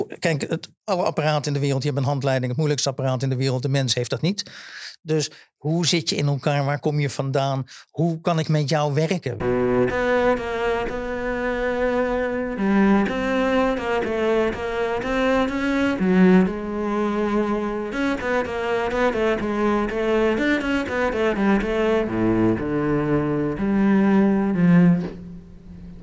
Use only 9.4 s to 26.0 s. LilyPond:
\new Staff \with { instrumentName = "cello" } { \time 4/4 \tempo 4 = 123 b,4 b4 ais4 b4~ | b2~ b8 g4 c'8~ | c'4 ais8 a4 ais4 c'8~ | c'8 cis'4 fis4 gis4.~ |
gis4. cis'8 b8 ais4 b8 | a8 gis4 a4 d'8 cis'8 b8 | a8 g8 a4 a,4 d4~ | d4 g2 f4 | }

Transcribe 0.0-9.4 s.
kijk, het, alle apparaten in de wereld, die hebben een handleiding. Het moeilijkste apparaat in de wereld, de mens heeft dat niet. Dus hoe zit je in elkaar? Waar kom je vandaan? Hoe kan ik met jou werken?